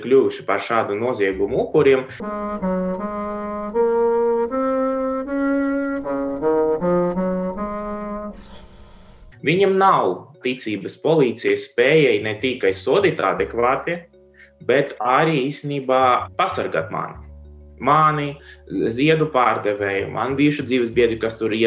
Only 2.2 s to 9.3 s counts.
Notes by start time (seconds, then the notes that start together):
2.20 G#3
2.61 F#3
2.97 G#3
3.73 A#3
4.49 C4
5.25 C#4
6.03 C#3
6.40 D#3
6.79 F3
7.14 F#3
7.56 G#3